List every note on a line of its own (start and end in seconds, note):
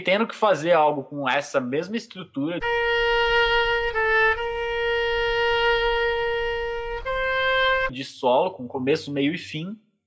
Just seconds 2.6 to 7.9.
2.61 3.93 A#4
3.93 4.36 A4
4.36 7.00 A#4
7.05 7.89 C5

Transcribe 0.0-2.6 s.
tendo que fazer algo com essa mesma estrutura